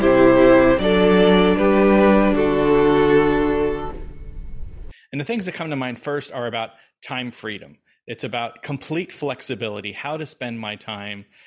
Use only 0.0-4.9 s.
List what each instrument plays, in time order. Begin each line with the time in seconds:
0.00 cello C3, viola E4, violin G4 C5
0.78 cello F#3, viola D4, violin A4 D5
1.56 cello G3, violin G4 B4
2.33 cello D3, violin F#4 A4